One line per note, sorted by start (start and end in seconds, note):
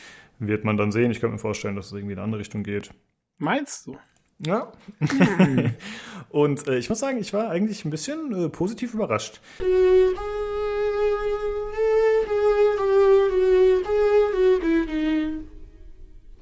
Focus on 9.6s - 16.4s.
9.60 10.13 F#4
10.16 11.73 G#4
11.73 12.26 A4
12.26 12.77 G#4
12.77 13.29 G4
13.29 13.82 F#4
13.84 14.32 G#4
14.32 14.59 F#4
14.62 14.87 E4
14.87 15.40 D#4